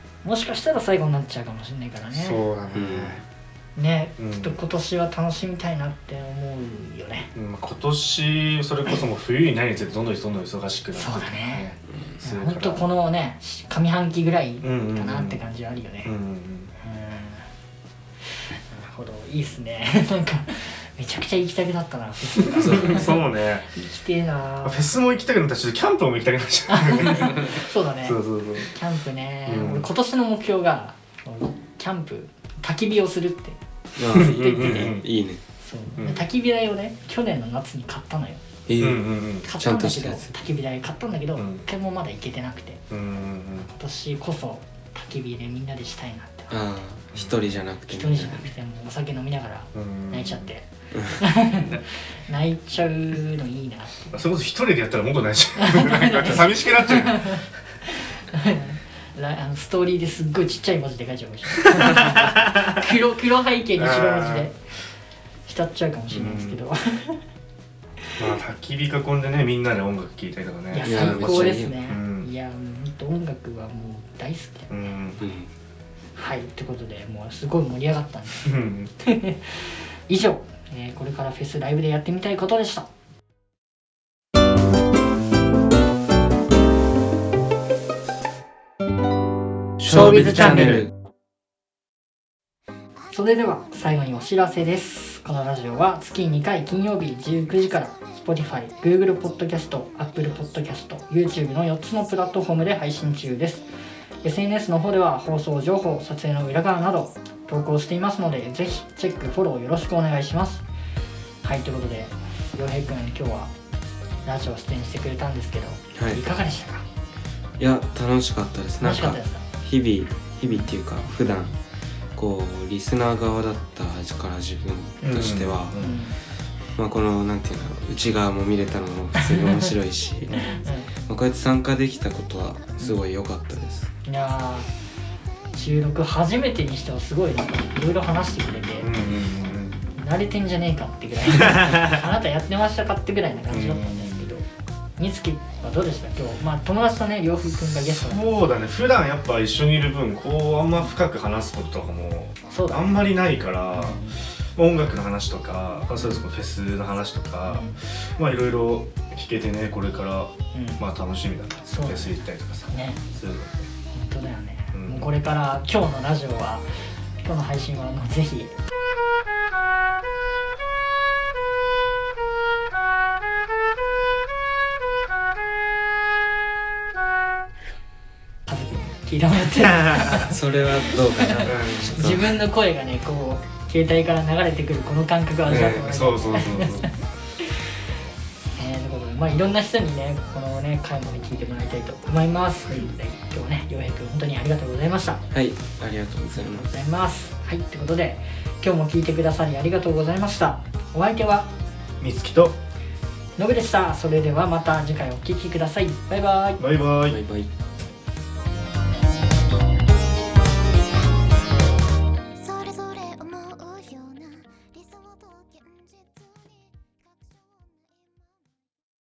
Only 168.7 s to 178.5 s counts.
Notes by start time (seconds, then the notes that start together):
168.70 B4
168.95 A#4
169.26 G#4
169.51 F#4
170.02 B4
170.58 C#5
171.34 B4
172.16 A#4
172.71 F#4
173.20 G#4
173.48 A4
173.76 B4
174.27 C#5
174.80 B4
175.08 F#4
175.35 G#4
176.94 F#4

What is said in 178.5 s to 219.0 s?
に聞いてもらって。それはどうかな。自分の声がねこう携帯から流れてくるこの感覚を味わってもらいたいそうそうそうそうえー ということで、まあ、いろんな人にね、このね、回もね、聞いてもらいたいと思います。ということで、今日はね、洋平くん、本当にありがとうございました。はいありがとうございますがとうございます。はい、ということで、今日も聞いてくださりありがとうございました。お相手は、美月とのぶでした。それではまた次回お聞きください。バイバイ。バイバイバイバイ